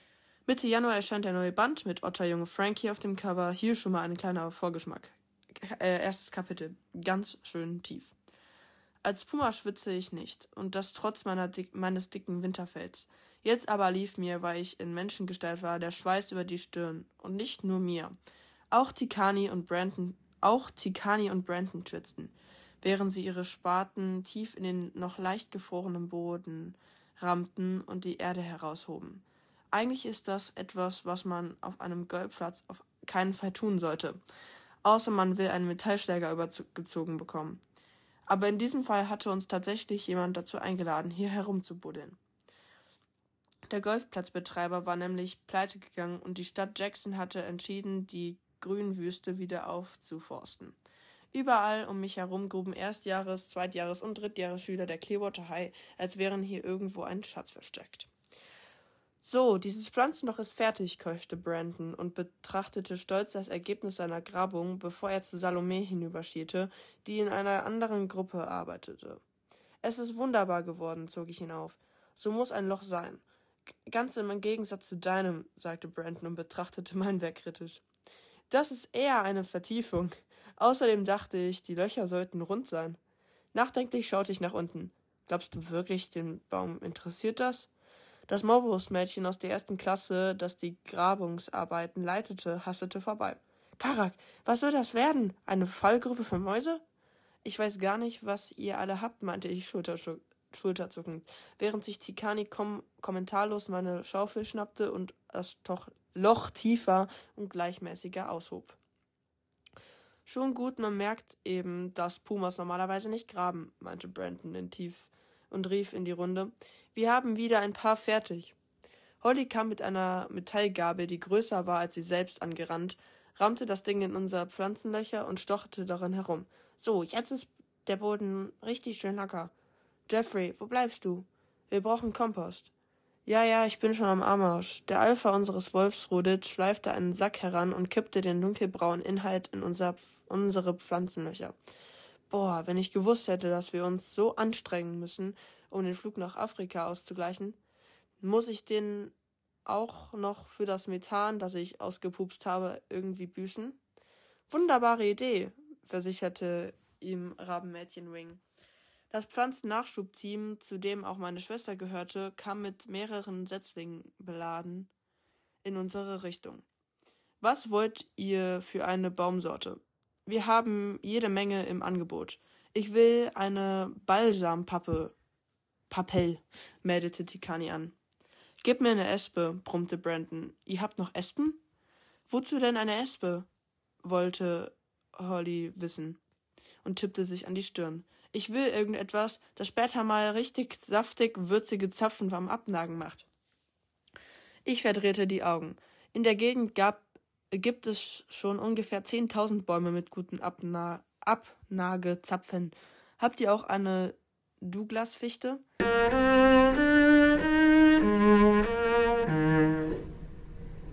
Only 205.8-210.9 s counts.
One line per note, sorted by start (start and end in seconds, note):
205.80 206.11 A#3
206.11 206.74 C4
206.75 207.38 D4
207.40 208.01 D#4
208.01 208.64 G#3
208.64 209.27 A#3
209.27 209.90 D#3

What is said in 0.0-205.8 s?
Mitte Januar erscheint der neue Band mit Otter Junge Frankie auf dem Cover. Hier schon mal ein kleiner Vorgeschmack. Äh, erstes Kapitel. Ganz schön tief. Als Puma schwitze ich nicht. Und das trotz dick meines dicken Winterfells. Jetzt aber lief mir, weil ich in Menschengestalt war, der Schweiß über die Stirn. Und nicht nur mir. Auch Tikani und Brandon, auch Tikani und Brandon schwitzten während sie ihre Spaten tief in den noch leicht gefrorenen Boden rammten und die Erde heraushoben. Eigentlich ist das etwas, was man auf einem Golfplatz auf keinen Fall tun sollte, außer man will einen Metallschläger übergezogen bekommen. Aber in diesem Fall hatte uns tatsächlich jemand dazu eingeladen, hier herumzubuddeln. Der Golfplatzbetreiber war nämlich pleite gegangen und die Stadt Jackson hatte entschieden, die Grünwüste wieder aufzuforsten. Überall um mich herum gruben Erstjahres-, Zweitjahres- und Drittjahresschüler der Clearwater High, als wären hier irgendwo ein Schatz versteckt. So, dieses Pflanzenloch ist fertig, keuchte Brandon und betrachtete stolz das Ergebnis seiner Grabung, bevor er zu Salome hinüberschierte, die in einer anderen Gruppe arbeitete. Es ist wunderbar geworden, zog ich ihn auf. So muss ein Loch sein. Ganz im Gegensatz zu deinem, sagte Brandon und betrachtete mein Werk kritisch. Das ist eher eine Vertiefung. Außerdem dachte ich, die Löcher sollten rund sein. Nachdenklich schaute ich nach unten. Glaubst du wirklich, den Baum interessiert das? Das Morbus-Mädchen aus der ersten Klasse, das die Grabungsarbeiten leitete, hastete vorbei. Karak, was soll das werden? Eine Fallgruppe für Mäuse? Ich weiß gar nicht, was ihr alle habt, meinte ich schulterzuckend, während sich Tikani kom kommentarlos meine Schaufel schnappte und das Toch Loch tiefer und gleichmäßiger aushob. Schon gut, man merkt eben, dass Pumas normalerweise nicht graben, meinte Brandon in tief und rief in die Runde. Wir haben wieder ein paar fertig. Holly kam mit einer Metallgabel, die größer war als sie selbst, angerannt, rammte das Ding in unser Pflanzenlöcher und stocherte darin herum. So, jetzt ist der Boden richtig schön locker. Jeffrey, wo bleibst du? Wir brauchen Kompost. Ja, ja, ich bin schon am Armarsch. Der Alpha unseres Wolfsrudels schleifte einen Sack heran und kippte den dunkelbraunen Inhalt in unser, unsere Pflanzenlöcher. Boah, wenn ich gewusst hätte, dass wir uns so anstrengen müssen, um den Flug nach Afrika auszugleichen, muss ich den auch noch für das Methan, das ich ausgepupst habe, irgendwie büßen? Wunderbare Idee, versicherte ihm Rabenmädchen Wing. Das Pflanzennachschubteam, zu dem auch meine Schwester gehörte, kam mit mehreren Setzlingen beladen in unsere Richtung. Was wollt ihr für eine Baumsorte? Wir haben jede Menge im Angebot. Ich will eine Balsampappe. Papell, meldete Tikani an. Gib mir eine Espe, brummte Brandon. Ihr habt noch Espen? Wozu denn eine Espe? wollte Holly wissen und tippte sich an die Stirn. Ich will irgendetwas, das später mal richtig saftig würzige Zapfen beim Abnagen macht. Ich verdrehte die Augen. In der Gegend gab, gibt es schon ungefähr 10.000 Bäume mit guten Abna Abnagezapfen. Habt ihr auch eine Douglas-Fichte?